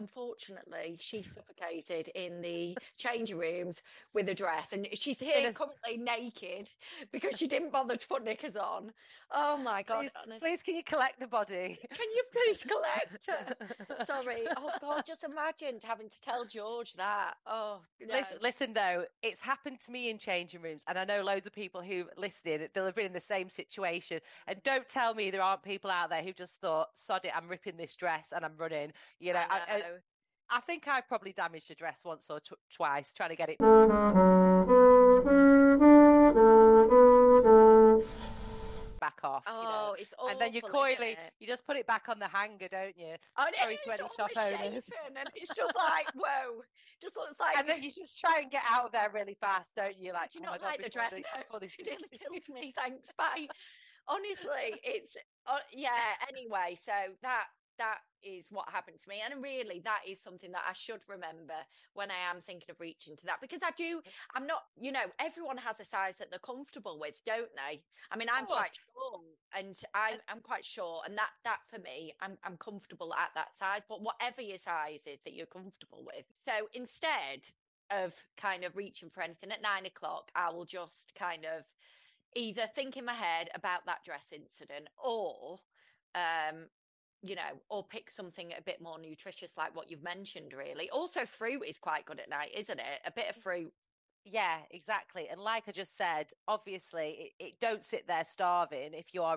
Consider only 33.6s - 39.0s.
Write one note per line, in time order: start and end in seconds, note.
33.60 33.87 A3
33.87 34.12 G#3
34.12 34.66 F#3
34.66 35.21 B3
35.24 35.78 C#4
35.78 36.33 D4
36.33 36.87 A3
36.87 37.42 B3
37.43 37.98 A3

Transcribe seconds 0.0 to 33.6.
Unfortunately, she suffocated in the changing rooms with a dress, and she's here a- currently naked because she didn't bother to put knickers on. Oh my god! Please, please, can you collect the body? Can you please collect her? Sorry. Oh God, just imagine having to tell George that. Oh, no. Listen, listen though, it's happened to me in changing rooms, and I know loads of people who listening, they'll have been in the same situation. And don't tell me there aren't people out there who just thought, "Sod it, I'm ripping this dress and I'm running." You know, I, I I. I think I've probably damaged a dress once or tw- twice trying to get it